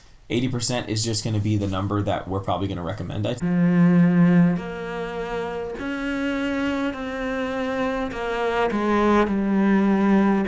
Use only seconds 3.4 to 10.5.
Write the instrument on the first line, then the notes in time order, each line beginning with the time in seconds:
cello
3.41 F3
4.57 A#3
5.79 C#4
6.93 C4
8.11 A#3
8.71 G#3
9.27 G3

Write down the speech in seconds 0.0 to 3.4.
80% is just going to be the number that we're probably going to recommend, I'd